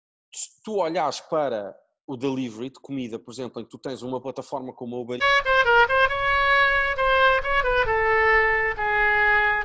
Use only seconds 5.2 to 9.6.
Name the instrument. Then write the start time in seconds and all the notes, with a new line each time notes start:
oboe
5.20 C#5
5.45 C5
5.64 A#4
5.88 C5
6.08 C#5
6.97 C5
7.43 C#5
7.63 B4
7.85 A4
8.77 G#4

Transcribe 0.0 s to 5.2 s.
se tu olhares para o delivery de comida, por exemplo, em que tu tens uma plataforma como a Uber